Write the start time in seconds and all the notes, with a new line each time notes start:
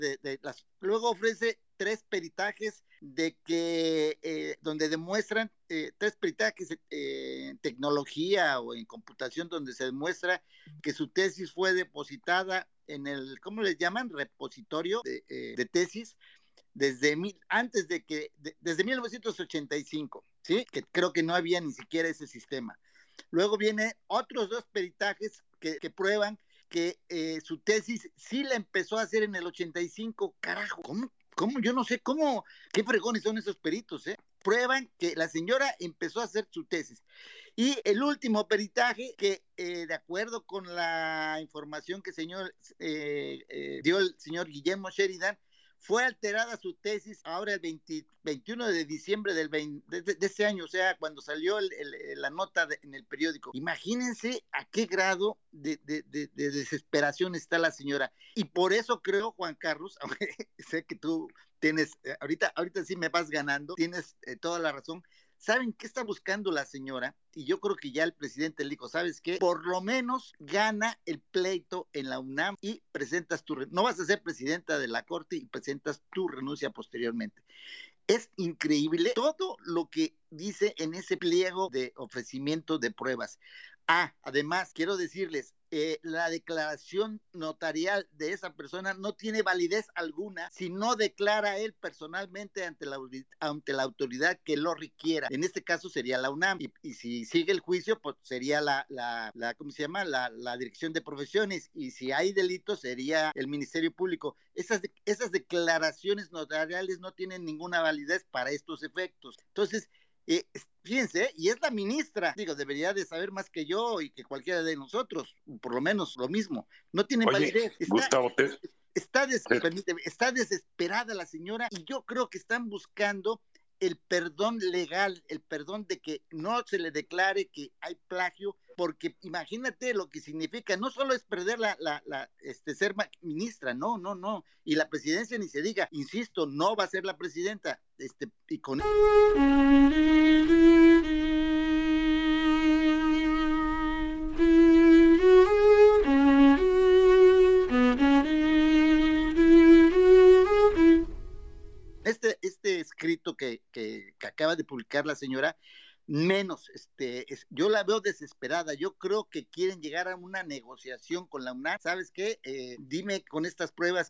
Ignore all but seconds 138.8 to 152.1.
138.80 G#4
139.35 C#4
139.90 D#4
140.47 E4
141.02 D#4
144.38 E4
145.18 F#4
145.45 G#4
146.04 C#4
146.57 F#4
147.69 B3
147.97 C#4
148.24 D#4
149.35 E4
149.91 F#4
150.45 G#4
150.76 E4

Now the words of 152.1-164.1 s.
este, este escrito que, que, acaba de publicar la señora, menos, este, yo la veo desesperada, yo creo que quieren llegar a una negociación con la UNAM, ¿sabes qué? Eh, dime con estas pruebas